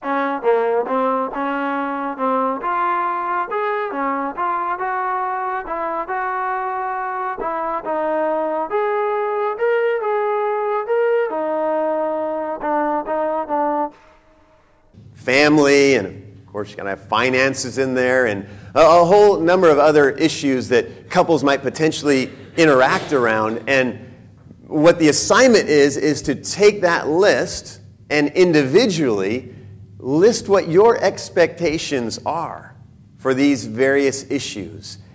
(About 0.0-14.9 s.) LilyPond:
\new Staff \with { instrumentName = "trombone" } { \time 4/4 \tempo 4 = 138 cis'4 ais4 c'4 cis'4~ | cis'4 c'4 f'2 | gis'4 cis'4 f'4 fis'4~ | fis'4 e'4 fis'2~ |
fis'4 e'4 dis'2 | gis'2 ais'4 gis'4~ | gis'4 ais'4 dis'2~ | dis'4 d'4 dis'4 d'4 | }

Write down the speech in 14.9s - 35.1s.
family, and of course, you gotta have finances in there, and a, a whole number of other issues that couples might potentially interact around. And what the assignment is, is to take that list and individually list what your expectations are for these various issues